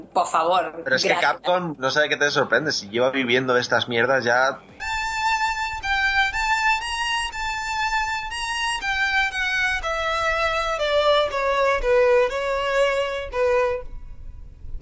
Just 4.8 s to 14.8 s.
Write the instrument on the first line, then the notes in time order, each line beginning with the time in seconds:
violin
4.80 A5
5.82 G5
6.32 A5
6.80 A#5
7.32 A5
8.30 A#5
8.81 G5
9.31 F#5
9.82 E5
10.78 D5
11.31 C#5
11.81 B4
12.29 C#5
13.32 B4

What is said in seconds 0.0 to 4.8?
por favor. Pero es que gracias. Capcom, no sé de qué te sorprende, si lleva viviendo de estas mierdas ya